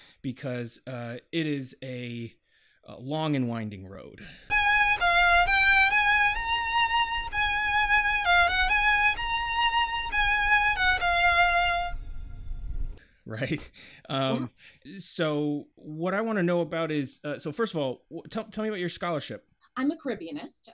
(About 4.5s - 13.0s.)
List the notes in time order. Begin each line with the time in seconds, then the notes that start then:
4.50 G#5
5.00 F5
5.46 G5
5.90 G#5
6.35 A#5
7.32 G#5
8.25 F5
8.48 F#5
8.69 G#5
9.16 A#5
10.12 G#5
10.75 F#5
11.00 F5